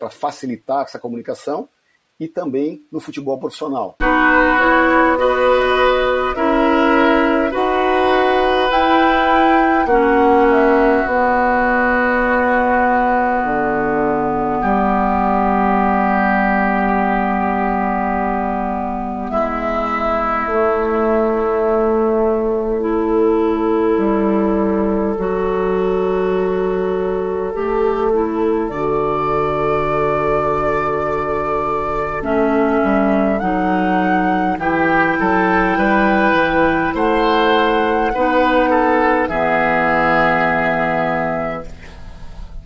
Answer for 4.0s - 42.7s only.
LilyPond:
<<
  \new Staff \with { instrumentName = "flute" } { \time 4/4 \tempo 4 = 51 b'8 cis''8 dis''4 e''4 fis''4 | g''4 fis''8 e''8 d''2~ | d''1~ | d''4 e''4 cis''2~ |
cis''1~ | cis''4 d''2. | e''4 fis''4 g''2 | fis''2 e''2 | }
  \new Staff \with { instrumentName = "oboe" } { \time 4/4 fis'4 b'4 ais'4 b'4~ | b'4 fis'2.~ | fis'4 g'2.~ | g'4 e'2. |
a'1~ | a'1~ | a'2 g'8 a'8 b'4 | c''4 b'8 a'8 gis'2 | }
  \new Staff \with { instrumentName = "clarinet" } { \time 4/4 dis'8 e'8 fis'4 e'4 fis'4 | e'4 cis'4 b2~ | b1~ | b2 a2 |
e'2 fis'2 | g'8 e'8 fis'2. | cis'4 dis'4 e'2~ | e'4 dis'4 b2 | }
  \new Staff \with { instrumentName = "bassoon" } { \time 4/4 b2 cis'4 dis'4 | e'4 ais4 b2 | d4 g2.~ | g4 gis4 a2~ |
a4 g4 fis2 | a4 d2. | a8 g8 fis4 e8 fis8 g8 e8 | a4 b4 e2 | }
>>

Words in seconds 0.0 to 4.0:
para facilitar essa comunicação e também no futebol profissional,